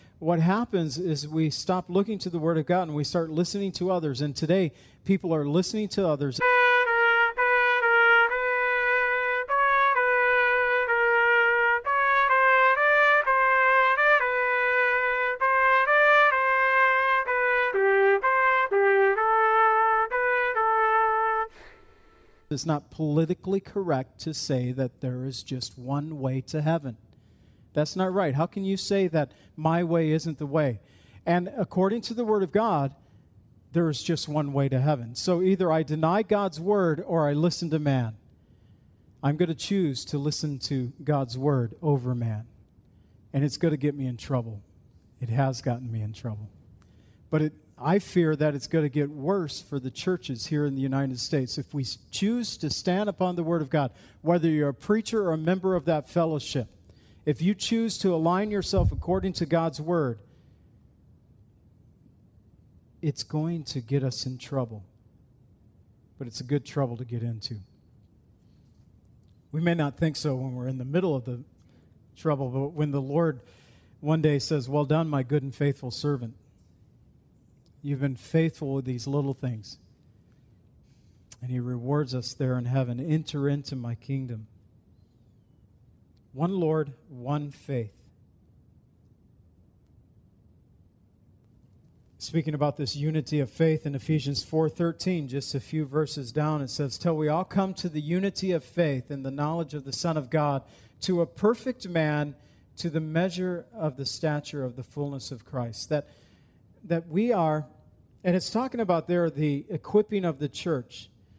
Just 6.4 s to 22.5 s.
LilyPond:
\new Staff \with { instrumentName = "trumpet" } { \time 4/4 \tempo 4 = 127 b'4 ais'4 b'4 ais'4 | b'2~ b'8 cis''4 b'8~ | b'4. ais'2 cis''8~ | cis''8 c''4 d''4 c''4. |
d''8 b'2~ b'8 c''4 | d''4 c''2 b'4 | g'4 c''4 g'4 a'4~ | a'4 b'4 a'2 | }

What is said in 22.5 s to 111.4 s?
It's not politically correct to say that there is just one way to heaven. That's not right. How can you say that my way isn't the way? And according to the Word of God, there is just one way to heaven. So either I deny God's Word or I listen to man. I'm going to choose to listen to God's Word over man and it's going to get me in trouble. It has gotten me in trouble. But it, I fear that it's going to get worse for the churches here in the United States if we choose to stand upon the Word of God, whether you're a preacher or a member of that fellowship. If you choose to align yourself according to God's Word, it's going to get us in trouble. But it's a good trouble to get into. We may not think so when we're in the middle of the trouble. But when the Lord one day says, Well done, my good and faithful servant, you've been faithful with these little things. And He rewards us there in heaven. Enter into my kingdom. One Lord, one faith. Speaking about this unity of faith in Ephesians 4:13 just a few verses down it says till we all come to the unity of faith and the knowledge of the son of God to a perfect man to the measure of the stature of the fullness of Christ. That that we are and it's talking about there the equipping of the church